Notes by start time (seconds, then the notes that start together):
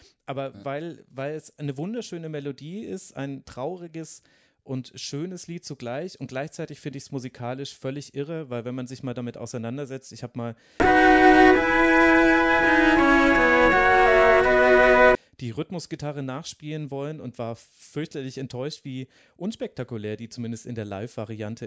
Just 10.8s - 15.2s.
10.80 D#4 F#4 B4 F#5
11.54 E4 G#5
12.65 D#4
12.97 C#4 C#5
13.36 B3
13.70 A#3 F#4 F#5
14.05 E5
14.43 B3 B4 D#5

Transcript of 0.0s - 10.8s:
Aber ja. weil, weil es eine wunderschöne Melodie ist, ein trauriges und schönes Lied zugleich und gleichzeitig finde ich es musikalisch völlig irre, weil wenn man sich mal damit auseinandersetzt, ich habe mal